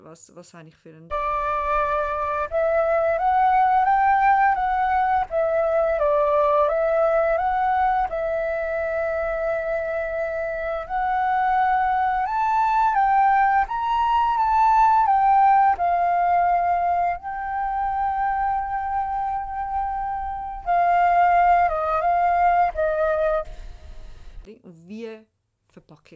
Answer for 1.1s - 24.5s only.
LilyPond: \new Staff \with { instrumentName = "flute" } { \time 4/4 \tempo 4 = 86 d''2 e''4 fis''4 | g''4 fis''4 e''4 d''4 | e''4 fis''4 e''2~ | e''2 fis''2 |
a''4 g''4 ais''4 a''4 | g''4 f''2 g''4~ | g''1 | f''4. dis''8 f''4 dis''4 | }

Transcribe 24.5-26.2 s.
Ding und wie verpacke